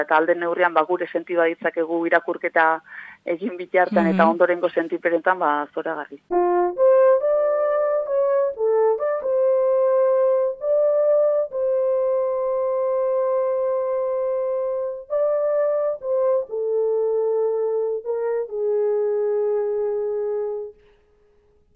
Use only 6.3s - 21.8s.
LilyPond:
\new Staff \with { instrumentName = "horn" } { \time 4/4 \tempo 4 = 133 f'4 c''4 d''2 | cis''4 a'4 d''8 c''4.~ | c''4. d''2 c''8~ | c''1~ |
c''2.~ c''8 d''8~ | d''4. c''4 a'4.~ | a'2 ais'4 gis'4~ | gis'1 | }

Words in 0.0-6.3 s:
Eta alden neurrian ba, gure sentiba ditzakegu irakurketa egin bitartan eta mhm. ondorengo sentiperentan ba, zora garri.